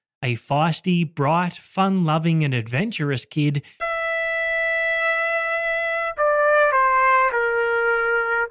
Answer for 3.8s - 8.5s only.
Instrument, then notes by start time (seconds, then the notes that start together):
trumpet
3.80 E5
6.17 D5
6.71 C5
7.32 A#4